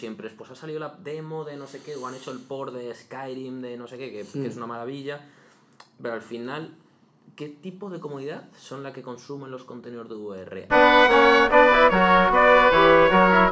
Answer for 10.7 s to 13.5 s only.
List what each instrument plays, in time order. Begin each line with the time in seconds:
10.70 bassoon B3, trombone D4, oboe B4, trumpet F#5
11.07 bassoon A#3, trombone C#4, oboe C#5
11.50 bassoon B3, trombone D4, oboe B4, trumpet D5
11.72 trombone E4
11.89 bassoon F#3, trombone F#4, oboe A#4, trumpet C#5
12.29 bassoon B3, oboe B4, trumpet D5
12.70 bassoon E3, trombone G4, trumpet C#5
13.10 bassoon F#3, trombone F#4, oboe A#4
13.31 trombone E4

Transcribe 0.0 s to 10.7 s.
siempre es, pues ha salido la demo de no sé qué, o han hecho el port de Skyrim de no sé qué, que, que Mm. es una maravilla, pero al final, ¿qué tipo de comunidad son la que consumen los contenidos de VR?